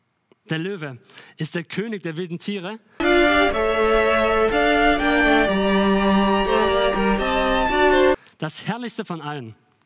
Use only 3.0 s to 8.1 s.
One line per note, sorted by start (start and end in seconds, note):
3.00 3.49 D4
3.00 3.27 F4
3.00 3.51 D5
3.00 3.51 F5
3.28 3.52 G4
3.50 4.48 A3
3.50 4.99 A4
3.50 4.49 C#5
3.50 4.50 E5
4.51 4.99 D4
4.51 6.47 D5
4.51 4.98 F5
4.98 5.23 A#3
4.98 5.46 D4
4.98 5.47 G5
5.23 5.48 A3
5.46 6.45 G3
5.46 7.65 G4
5.46 7.19 A#5
6.45 6.68 A3
6.45 6.59 C5
6.60 6.95 D5
6.68 6.92 A#3
6.94 7.19 G3
6.94 7.18 A#4
7.18 7.67 C4
7.18 7.67 D#5
7.18 8.15 A5
7.69 8.15 D4
7.69 8.15 F#4
7.69 7.91 D5
7.91 8.15 C5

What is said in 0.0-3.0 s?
Der Löwe ist der König der wilden Tiere,